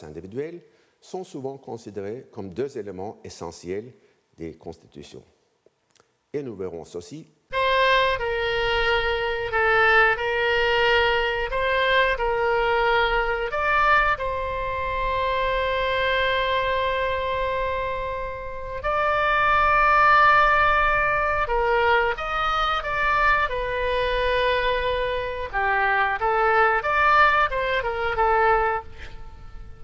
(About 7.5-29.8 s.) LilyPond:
\new Staff \with { instrumentName = "oboe" } { \time 4/4 \tempo 4 = 90 c''4 ais'2 a'4 | ais'2 c''4 ais'4~ | ais'4 d''4 c''2~ | c''1~ |
c''4 d''2.~ | d''4 ais'4 dis''4 d''4 | b'2. g'4 | a'4 d''4 c''8 ais'8 a'4 | }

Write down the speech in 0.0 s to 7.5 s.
individuels sont souvent considérés comme deux éléments essentiels des constitutions. Et nous verrons aussi